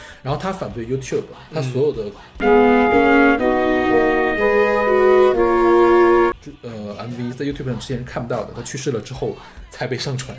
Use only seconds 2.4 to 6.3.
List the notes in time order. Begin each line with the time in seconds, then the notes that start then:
2.40 G#3 B3 G#4 F5
2.91 A#3 C#4
3.36 B3 D#4 F#4 D#5
3.90 A#3
4.36 G#3 G#4 B4
4.87 F#4
5.32 A#3 F4 A#4 C#5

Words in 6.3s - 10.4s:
呃 MV 在 YouTube 上之前是看不到的，他去世了之后 才被上传。